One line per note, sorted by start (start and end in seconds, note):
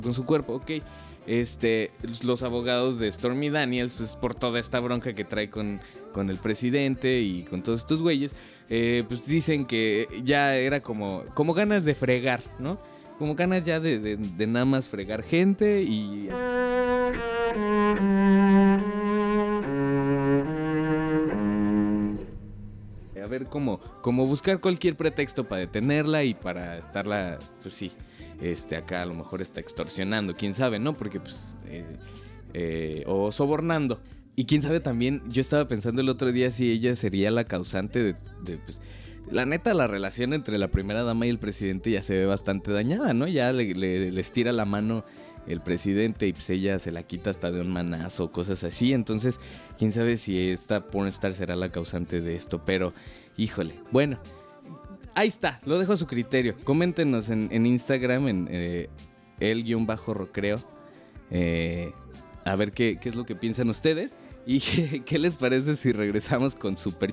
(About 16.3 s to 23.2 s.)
16.30 17.13 B3
17.16 17.54 A#3
17.54 17.96 G#3
17.98 18.79 G3
18.79 19.62 G#3
19.64 20.44 C#3
20.44 21.28 D#3
21.32 22.15 G#2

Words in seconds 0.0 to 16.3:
con su cuerpo, ok. Este, los abogados de Stormy Daniels, pues por toda esta bronca que trae con, con el presidente y con todos estos güeyes, eh, pues dicen que ya era como, como ganas de fregar, ¿no? como ganas ya de, nada más fregar gente y